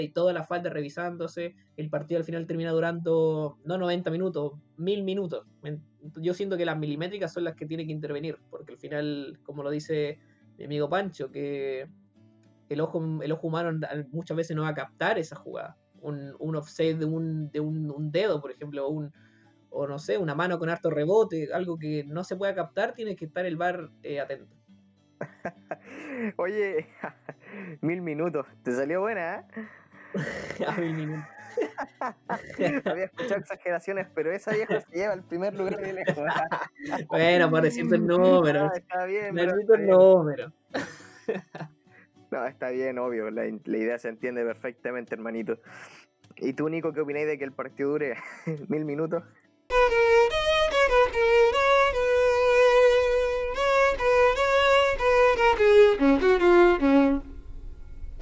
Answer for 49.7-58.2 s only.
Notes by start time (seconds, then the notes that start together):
49.70 B4
49.89 A#4
50.30 D#5
50.71 C#5
50.88 B4
51.13 A#4
51.52 C#5
51.93 B4
53.54 C#5
53.98 B4
54.35 C#5
54.98 B4
55.36 A#4
55.57 G#4
55.99 C#4
56.21 F#4
56.39 F4
56.79 C#4